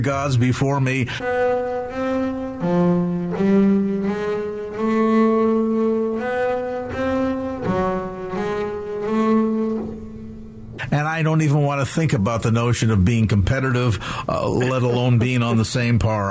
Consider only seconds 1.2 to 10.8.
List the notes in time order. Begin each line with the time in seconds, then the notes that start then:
1.20 B3
1.90 C4
2.61 F3
3.36 G3
4.07 G#3
4.77 A3
6.19 B3
6.92 C4
7.65 F#3
8.36 G#3
9.06 A3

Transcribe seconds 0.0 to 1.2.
gods before me.